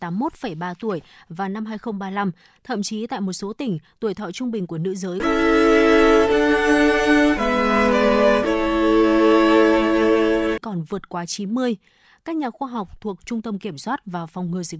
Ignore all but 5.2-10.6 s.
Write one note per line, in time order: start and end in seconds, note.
5.20 6.27 C#4
5.20 6.28 E4
5.20 7.36 A4
5.20 6.28 E5
6.28 7.35 D4
6.28 7.36 D4
6.28 7.37 F#5
7.36 8.43 G#3
7.36 8.44 B3
7.36 8.43 B4
7.36 7.91 E5
7.92 8.44 D5
8.43 10.58 A3
8.43 10.58 E4
8.43 10.57 A4
8.43 10.58 C#5